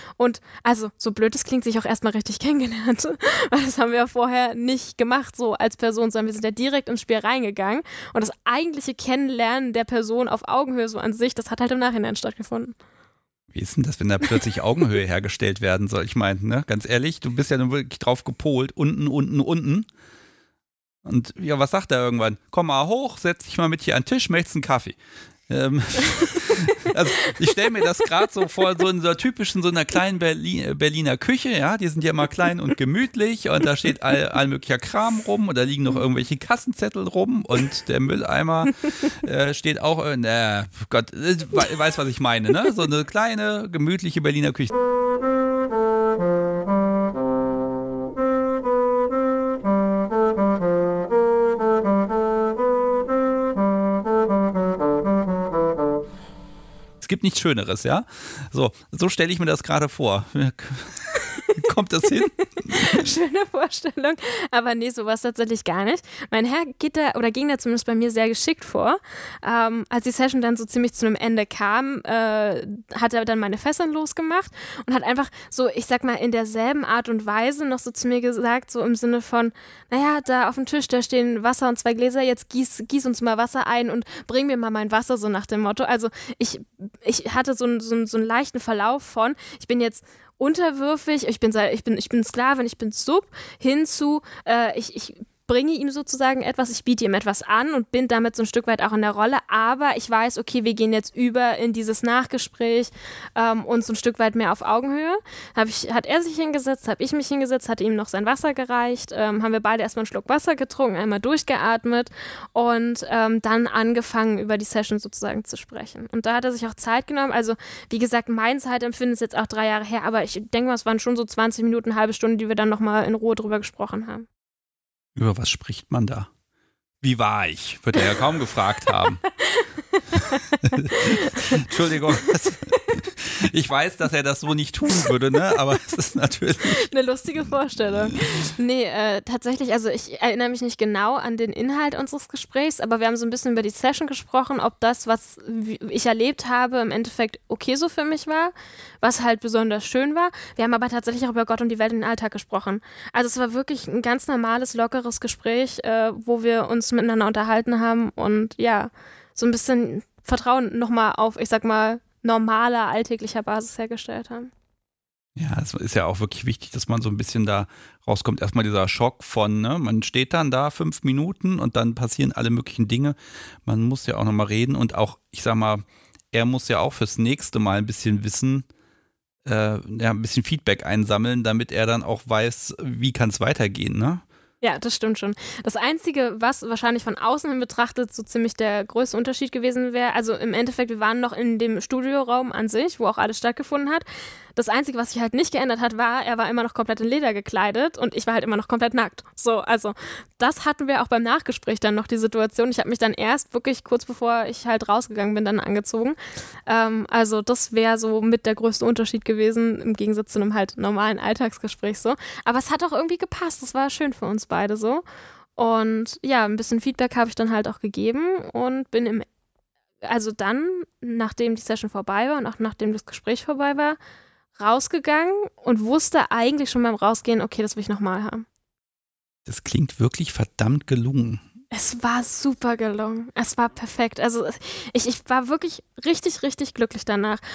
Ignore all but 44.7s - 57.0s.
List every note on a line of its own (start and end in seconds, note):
44.70 45.19 B3
45.19 45.69 C4
45.69 46.17 A3
46.17 46.65 F3
46.65 47.12 G3
47.12 48.10 C3
48.15 48.62 C4
48.62 49.09 B3
49.09 49.58 C4
49.63 50.09 G3
50.09 50.34 A3
50.35 50.59 G3
50.59 51.08 F3
51.09 51.57 A#3
51.57 51.82 A3
51.82 52.07 G3
52.07 52.55 A3
52.55 53.04 B3
53.07 53.55 C4
53.55 54.03 G3
54.03 54.27 A3
54.27 54.52 G3
54.53 54.78 F#3
54.78 55.03 D3
55.03 55.26 G3
55.26 55.50 F#3
55.50 55.75 E3
55.76 56.01 D3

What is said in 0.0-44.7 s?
Und also, so blöd es klingt, sich auch erstmal richtig kennengelernt. Weil das haben wir ja vorher nicht gemacht, so als Person, sondern wir sind ja direkt ins Spiel reingegangen. Und das eigentliche Kennenlernen der Person auf Augenhöhe so an sich, das hat halt im Nachhinein stattgefunden. Wie ist denn das, wenn da plötzlich Augenhöhe hergestellt werden soll? Ich meine, ne, ganz ehrlich, du bist ja nun wirklich drauf gepolt, unten, unten, unten. Und ja, was sagt er irgendwann? Komm mal hoch, setz dich mal mit hier an den Tisch, möchtest einen Kaffee? Ähm, also ich stelle mir das gerade so vor, so in so einer typischen, so einer kleinen Berlin, Berliner Küche, ja, die sind ja mal klein und gemütlich und da steht all, all möglicher Kram rum und da liegen noch irgendwelche Kassenzettel rum und der Mülleimer äh, steht auch, äh, Gott, äh, weiß, was ich meine, ne? So eine kleine, gemütliche Berliner Küche.